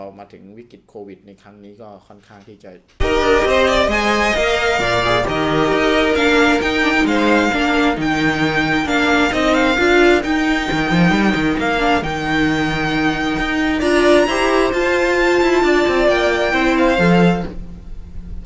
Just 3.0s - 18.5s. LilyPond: <<
  \new Staff \with { instrumentName = "violin" } { \time 4/4 \tempo 4 = 133 dis''2 gis''4 f''4~ | f''4 dis''2 f''4 | g''4 f''2 g''4~ | g''4 f''4 dis''8 f''4. |
g''2. f''4 | g''1 | ais''2 a''2~ | a''4 g''4. f''4. | }
  \new Staff \with { instrumentName = "violin" } { \time 4/4 ais'4 c''8 d''8 dis''2 | d''4 ais'2.~ | ais'4 c''4 ais'2~ | ais'1~ |
ais'1~ | ais'1 | d''4 c''2. | d''2 c''2 | }
  \new Staff \with { instrumentName = "viola" } { \time 4/4 g'2 c''4 ais'4~ | ais'8 gis'8 g'2 d'4 | dis'8 d'16 dis'4~ dis'16 d'4 dis'4~ | dis'4 d'4 dis'4 f'4 |
dis'2.~ dis'8 d'8 | dis'1 | f'4 g'4 f'2~ | f'2 e'4 a'4 | }
  \new Staff \with { instrumentName = "cello" } { \time 4/4 dis'8 d'8 c'4 gis4 ais4 | ais,4 dis4 dis'4 ais4 | dis'4 gis4 ais4 dis4~ | dis4 ais4 c'4 d'4 |
dis'4 dis8 f8 g8 dis8 ais4 | dis2. dis'4 | d'4 e'4 f'4. e'8 | d'8 c'8 ais4 c'4 f4 | }
>>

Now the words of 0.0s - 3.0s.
มาถึงวิกฤตโควิด ในครั้งนี้ก็ค่อนข้างที่จะ